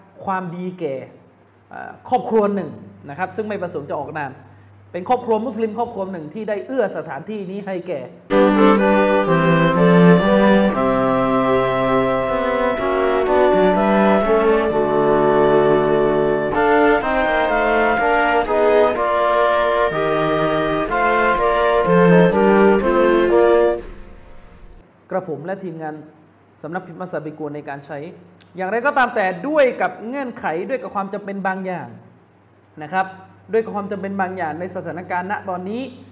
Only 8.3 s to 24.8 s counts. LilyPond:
<<
  \new Staff \with { instrumentName = "clarinet" } { \time 4/4 \tempo 4 = 124 g'8 a'8 b'4 c''4 d''4~ | d''4 e''2.~ | e''2~ e''16 d''4 e''8.~ | e''8. d''2.~ d''16~ |
d''4 f''4 g''4 f''4~ | f''4 dis''4 d''2 | dis''2 f''4 d''4 | c''4 ais'4 c''4 d''4 | }
  \new Staff \with { instrumentName = "viola" } { \time 4/4 d'4 g'2 a'4 | g'1~ | g'4~ g'16 fis'2 b'8.~ | b'16 a'4 fis'2~ fis'8.~ |
fis'4 a'4 c''2 | ais'4 gis'4 ais'2~ | ais'2 c''4 ais'4 | a'4 g'4 f'2 | }
  \new Staff \with { instrumentName = "trombone" } { \time 4/4 b8 c'8 d'4 c'2 | b4 c'2.~ | c'4~ c'16 cis'4 d'4.~ d'16~ | d'16 cis'4 a2~ a8.~ |
a4 d'4 dis'2 | d'4 dis'4 f'2 | g'2 f'2~ | f'8 dis'8 d'4 c'4 ais4 | }
  \new Staff \with { instrumentName = "cello" } { \time 4/4 g2 e4 f4 | g4 c2.~ | c16 b4 ais4 b8 fis8 g8.~ | g16 a4 d2~ d8.~ |
d4 d'4 c'8 ais8 a4 | ais4 b4 ais2 | dis2 a4 ais4 | f4 g4 a4 ais4 | }
>>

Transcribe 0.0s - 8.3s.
ความดีแก่ครอบครัวหนึ่งนะครับ ซึ่งไม่ประสงค์จะออกนามเป็นครอบครัวมุสลิมครอบครัวหนึ่งที่ได้เอื้อสถานที่นี้ให้แก่